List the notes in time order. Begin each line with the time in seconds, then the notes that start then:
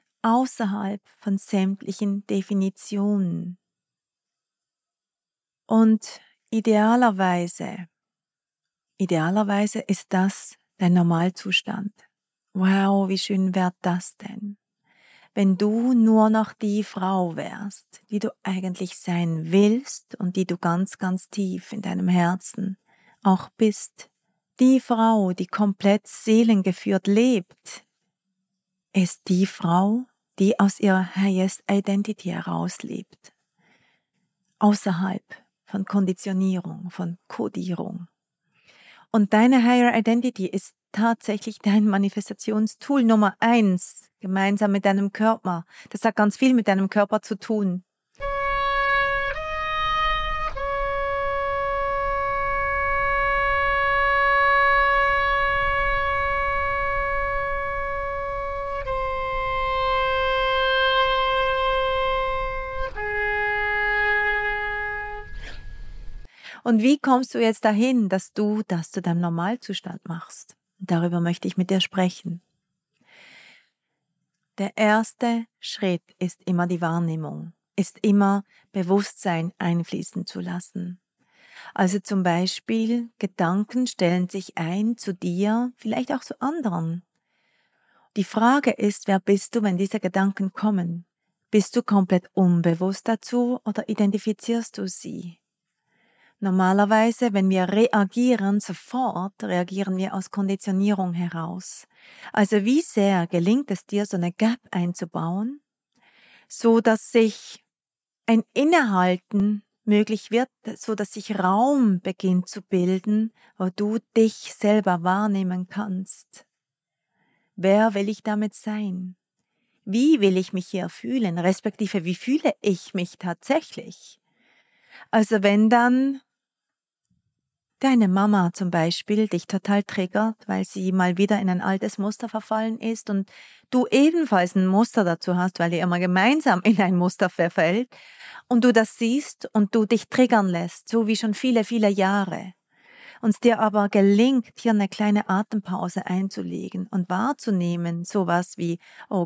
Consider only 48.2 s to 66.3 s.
48.20 C#5
49.34 D#5
50.55 C#5
58.85 C5
62.95 G#4